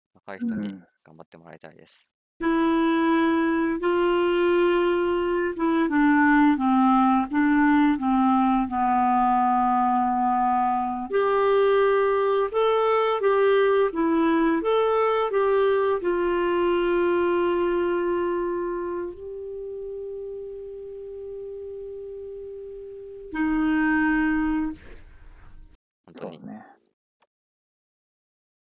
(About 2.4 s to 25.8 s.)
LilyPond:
\new Staff \with { instrumentName = "clarinet" } { \time 4/4 \tempo 4 = 86 e'2 f'2~ | f'8 e'8 d'4 c'4 d'4 | c'4 b2.~ | b8 g'2 a'4 g'8~ |
g'8 e'4 a'4 g'4 f'8~ | f'1 | g'1~ | g'2 dis'2 | }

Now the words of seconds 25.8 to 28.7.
本当に。そうね。